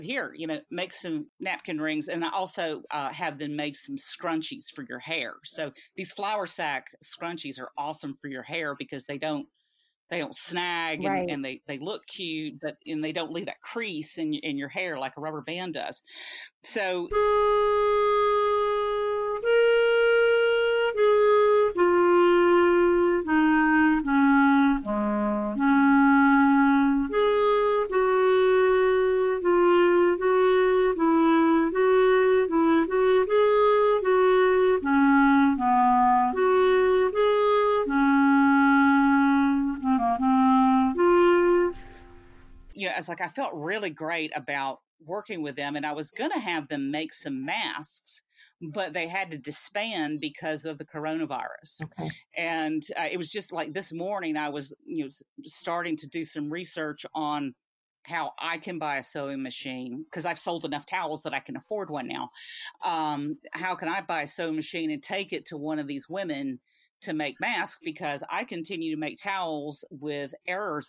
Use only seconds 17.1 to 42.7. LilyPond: \new Staff \with { instrumentName = "clarinet" } { \time 4/4 \tempo 4 = 78 gis'2. ais'4~ | ais'4 gis'4 f'2 | dis'4 cis'4 gis4 cis'4~ | cis'4 gis'4 fis'2 |
f'4 fis'4 e'4 fis'4 | e'8 fis'8 gis'4 fis'4 cis'4 | b4 fis'4 gis'4 cis'4~ | cis'4. c'16 ais16 c'4 f'4 | }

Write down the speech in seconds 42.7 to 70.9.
you know, I was like, I felt really great about working with them, and I was going to have them make some masks, but they had to disband because of the coronavirus. Okay. And uh, it was just like this morning, I was you know starting to do some research on how I can buy a sewing machine because I've sold enough towels that I can afford one now. Um, how can I buy a sewing machine and take it to one of these women to make masks because I continue to make towels with errors